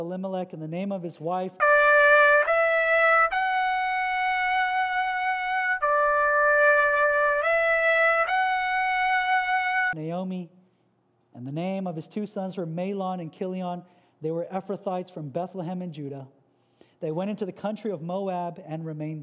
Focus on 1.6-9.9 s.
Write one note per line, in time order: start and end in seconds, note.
1.60 2.43 D5
2.46 3.29 E5
3.31 5.80 F#5
5.80 7.42 D5
7.42 8.26 E5
8.27 9.93 F#5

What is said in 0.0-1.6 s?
Elimelech, and the name of his wife,